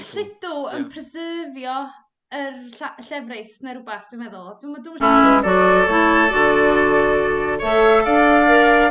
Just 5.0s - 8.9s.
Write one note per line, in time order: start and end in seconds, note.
5.00 5.22 A3
5.00 5.43 C#4
5.00 5.42 E4
5.00 5.21 A4
5.22 5.44 G#3
5.22 5.43 B4
5.42 5.87 F#3
5.42 5.87 F#4
5.42 7.58 A4
5.42 5.86 D5
5.86 6.30 A3
5.86 6.29 E4
5.86 6.28 C#5
6.28 7.62 D3
6.28 7.59 F#4
6.28 7.59 D5
7.58 8.05 A3
7.58 8.47 A4
7.58 8.02 C#5
7.58 8.04 E5
8.04 8.90 D4
8.04 8.90 D5
8.04 8.90 F5
8.47 8.90 A#4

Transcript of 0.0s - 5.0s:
llydw yn preserfio yr er llefraith neu rhywbeth, dwi'n meddwl. Dwi'n dwi